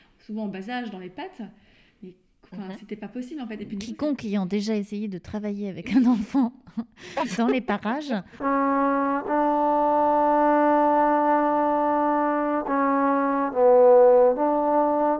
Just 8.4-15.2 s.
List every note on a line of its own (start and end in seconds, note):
8.40 9.25 C#4
9.27 12.65 D4
12.67 13.51 C#4
13.52 14.35 B3
14.35 15.19 D4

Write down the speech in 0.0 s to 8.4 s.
souvent en bas âge dans les pattes. Enfin, mm -hmm. c'était pas possible en fait. Et puis, Quiconque ayant déjà essayé de travailler avec un enfant dans les parages